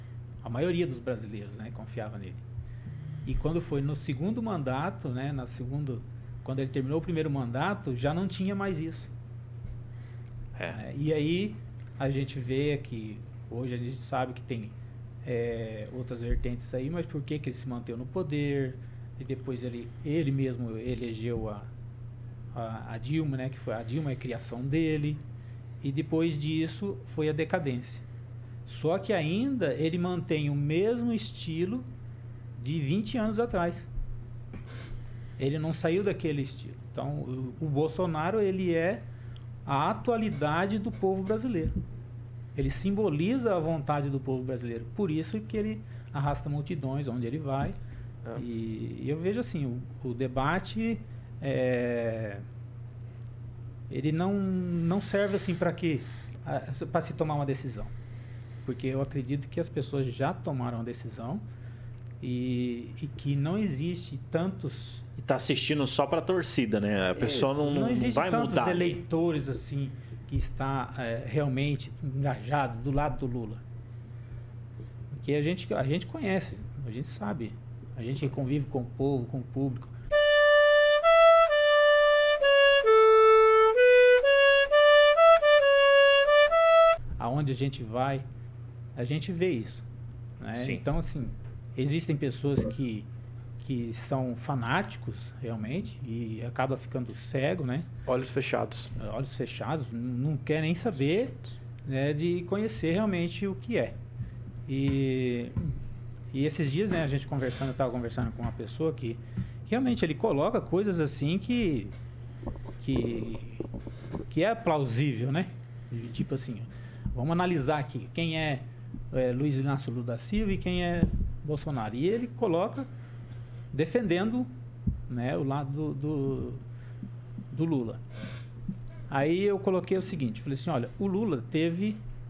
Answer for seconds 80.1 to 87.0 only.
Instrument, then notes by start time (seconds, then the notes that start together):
clarinet
80.11 D5
81.02 E5
81.48 D5
82.40 C#5
82.84 A4
83.75 B4
84.22 C#5
84.70 D5
85.15 E5
85.41 D5
85.60 C#5
86.26 D5
86.49 E5